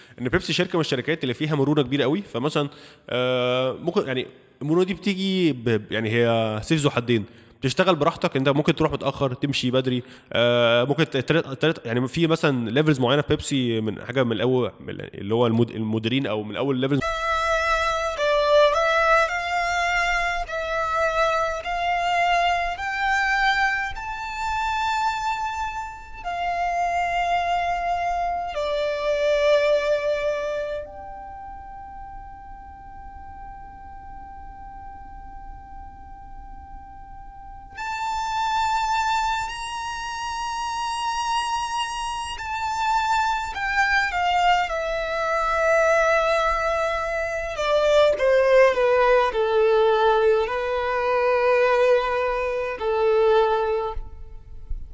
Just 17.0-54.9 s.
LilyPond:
\new Staff \with { instrumentName = "violin" } { \time 4/4 \tempo 4 = 52 e''4 d''8 e''8 f''4 e''4 | f''4 g''4 a''2 | f''2 d''2 | g''1~ |
g''2 a''4. ais''8~ | ais''2 a''4 g''8 f''8 | e''2~ e''8 d''8 c''8 b'8 | a'4 b'2 a'4 | }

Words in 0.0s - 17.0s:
إن بيبسي شركة من الشركات اللي فيها مرونة كبيرة قوي. فمثلا آه، ممكن يعني المرونة دي بتيجي يعني هي سيف ذو حدين تشتغل براحتك انت ممكن تروح متأخر تمشي بدري آه ممكن تلت يعني في مثلا levels معينة في بيبسي من حاجة من الأول اللي هو المد- المديرين أو من اول levels